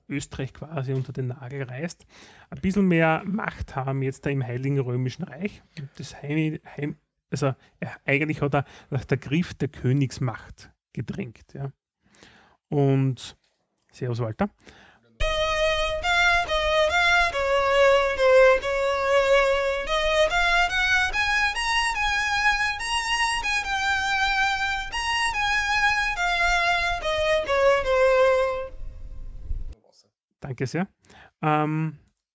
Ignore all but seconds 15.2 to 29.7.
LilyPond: \new Staff \with { instrumentName = "violin" } { \time 4/4 \tempo 4 = 142 dis''2 f''4 dis''4 | f''4 cis''2 c''4 | cis''2. dis''4 | f''4 fis''4 gis''4 ais''4 |
gis''2 ais''4. gis''8 | g''2. ais''4 | gis''2 f''2 | dis''4 cis''4 c''2 | }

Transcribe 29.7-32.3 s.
Danke sehr. Ähm,